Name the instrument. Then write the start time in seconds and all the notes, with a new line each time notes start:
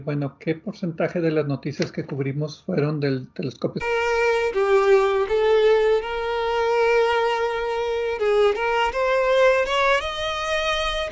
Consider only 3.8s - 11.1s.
violin
3.80 A#4
4.53 G4
5.28 A4
6.01 A#4
8.18 G#4
8.55 A#4
8.92 C5
9.65 C#5
10.00 D#5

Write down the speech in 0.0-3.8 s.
bueno, ¿qué porcentaje de las noticias que cubrimos fueron del telescopio